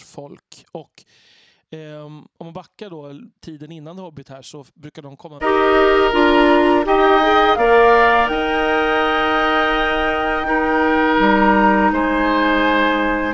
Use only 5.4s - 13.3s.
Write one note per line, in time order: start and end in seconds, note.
5.40 6.13 D#4
5.40 6.12 G4
5.40 6.85 A#4
5.40 6.10 D#5
6.12 6.85 D4
6.12 6.84 F4
6.12 6.84 A#5
6.84 7.57 D#4
6.84 7.20 G4
6.84 7.58 D#5
6.84 7.54 G5
7.22 7.58 G#4
7.54 8.28 A#3
7.54 10.44 A#4
7.54 8.30 D5
7.54 8.27 F5
8.27 11.17 D#4
8.27 10.47 D#5
8.27 11.16 G5
10.44 13.33 D#4
10.44 11.92 A#4
11.19 11.91 G3
11.19 11.92 A#5
11.91 13.34 G#3
11.91 13.34 C5
11.91 13.34 G#5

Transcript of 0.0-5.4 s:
folk. Och Eh, om man backar då tiden innan Hobbit här så brukar de komma